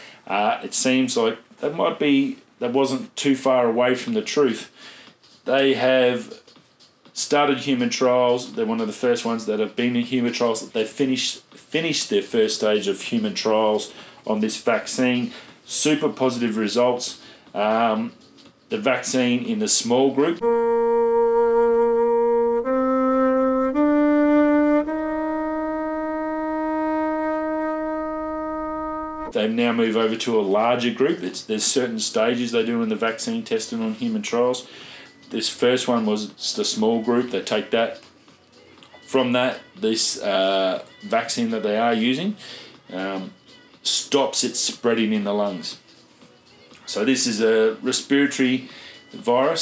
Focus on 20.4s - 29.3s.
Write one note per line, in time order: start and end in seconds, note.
20.41 22.63 A#3
22.63 23.73 C4
23.73 24.84 D4
24.85 29.30 D#4